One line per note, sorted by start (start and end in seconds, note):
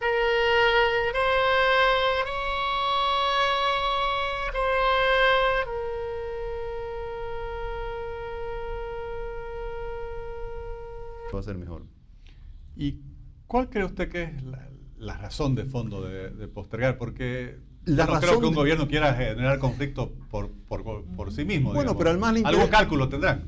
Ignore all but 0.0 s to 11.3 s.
0.01 1.13 A#4
1.13 2.25 C5
2.25 4.51 C#5
4.53 5.66 C5
5.66 11.32 A#4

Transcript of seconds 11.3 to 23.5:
va a ser mejor. ¿Y cuál cree usted que es la, razón de fondo de, postergar? Porque la no creo que un gobierno quiera generar conflicto por, por, sí mismo. Bueno, pero al más le interesa, algo cálculo tendrán.